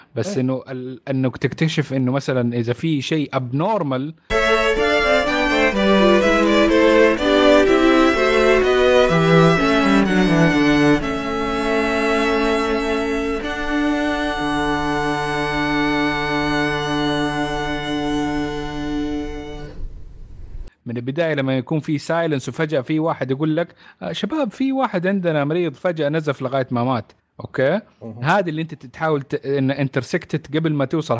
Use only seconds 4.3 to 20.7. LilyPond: <<
  \new Staff \with { instrumentName = "violin" } { \time 4/4 \tempo 4 = 125 e''4 f''4 g''4 d''4 | e''8 d''8 c''4 d''4 e''4~ | e''4 dis''4 e''2 | fis''2 e''2~ |
e''2. fis''4~ | fis''1~ | fis''1~ | fis''1 | }
  \new Staff \with { instrumentName = "violin" } { \time 4/4 cis''4 d''4. c''8 b'4~ | b'4 a'4 g'2 | c''4 b'2 a'4~ | a'1~ |
a'1~ | a'1~ | a'1~ | a'1 | }
  \new Staff \with { instrumentName = "viola" } { \time 4/4 a'2 d'4 g'8 f'8 | e'2 d'4 e'4 | fis'2 g'4 cis'4 | d'2 cis'2~ |
cis'2. d'4~ | d'1~ | d'1~ | d'1 | }
  \new Staff \with { instrumentName = "cello" } { \time 4/4 a4 d'8 c'8 b8 a8 g4 | gis4 a4 b4 c'4 | a4 b4 e4 a8 g8 | fis8 e8 d4 a2~ |
a2. d'4~ | d'4 d2.~ | d1~ | d1 | }
>>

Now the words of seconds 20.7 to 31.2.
من البداية لما يكون في silence وفجأة في واحد يقول لك "آه، شباب في واحد عندنا مريض فجأة نزف لغاية ما مات. okay. هذه اللي أنت تحاول ت... إن intercepted قبل ما توصل.